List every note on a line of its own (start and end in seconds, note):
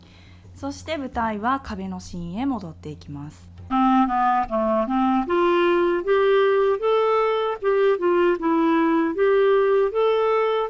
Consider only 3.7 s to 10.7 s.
3.70 4.07 C4
4.07 4.46 B3
4.49 4.86 A3
4.86 5.25 C4
5.26 6.03 F4
6.03 6.79 G4
6.79 7.57 A4
7.61 7.98 G4
7.98 8.37 F4
8.39 9.14 E4
9.14 9.91 G4
9.91 10.69 A4